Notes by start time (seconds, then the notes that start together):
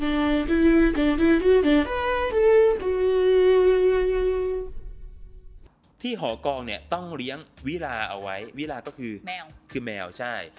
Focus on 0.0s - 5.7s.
0.00 D4
0.48 E4
0.95 D4
1.18 E4
1.40 F#4
1.63 D4
1.85 B4
2.30 A4
2.80 F#4